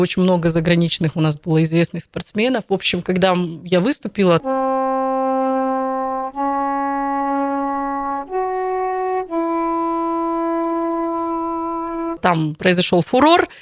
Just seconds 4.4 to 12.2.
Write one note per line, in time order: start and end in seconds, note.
4.40 6.31 C4
6.31 8.24 C#4
8.27 9.23 F#4
9.25 12.16 E4